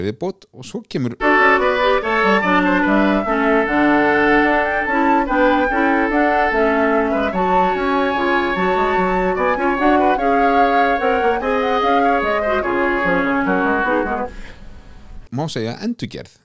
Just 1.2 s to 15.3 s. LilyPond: <<
  \new Staff \with { instrumentName = "flute" } { \time 4/4 \tempo 4 = 147 d''2 a''2 | e''2 fis''2~ | fis''8 g''8 a''4 g''2 | fis''4 e''2 a''4 |
gis''2 a''2 | gis''4 fis''4 f''2 | fis''4 gis''8 fis''8 f''4 dis''4 | cis''2 ais'4 gis'8 ais'16 b'16 | }
  \new Staff \with { instrumentName = "oboe" } { \time 4/4 a'4 b'4 cis''4 d''8 c''8 | b'4 a'2.~ | a'2 b'4 a'4~ | a'2~ a'8 b'8 cis''4~ |
cis''1 | d''8 cis''4 b'8 cis''2~ | cis''4 dis''4. cis''4 c''8 | gis'2 fis'2 | }
  \new Staff \with { instrumentName = "clarinet" } { \time 4/4 fis'4. g'8 a'4 d'4~ | d'4 cis'4 d'2~ | d'4 e'4 d'4 e'4 | d'4 cis'2 fis'4~ |
fis'4 f'4 fis'2~ | fis'8 f'8 fis'4 gis'2 | ais'4 gis'2~ gis'8 fis'8 | f'4 cis'2 dis'8 b8 | }
  \new Staff \with { instrumentName = "bassoon" } { \time 4/4 d'8 cis'8 b4 a8 g8 fis4 | g4 a4 d2 | d'4 cis'4 b4 cis'4 | d'4 a4. gis8 fis4 |
cis'4 cis4 fis8 gis8 fis4 | b8 cis'8 d'4 cis'2 | c'8 ais8 c'4 cis'4 gis4 | cis4 f8 cis8 fis8 gis8 b8 gis8 | }
>>